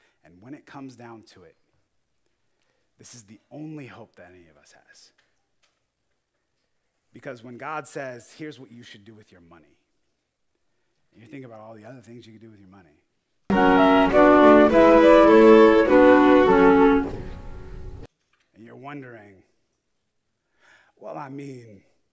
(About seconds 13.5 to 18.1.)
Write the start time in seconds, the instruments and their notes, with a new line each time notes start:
13.50 double bass F#3, clarinet C#4, violin A#4, flute F#5
13.77 flute E5
14.12 double bass B3, clarinet D4, violin F#4, flute D5
14.41 double bass A3
14.69 double bass G#3, clarinet E4, violin B4, flute E5
15.02 flute D5
15.26 double bass A3, violin A4, flute C#5
15.86 double bass B3, clarinet D4, violin F#4, flute B4
16.45 double bass F#3, clarinet C#4, flute A4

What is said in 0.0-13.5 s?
And when it comes down to it, this is the only hope that any of us has. Because when God says, here's what you should do with your money, and you think about all the other things you could do with your money,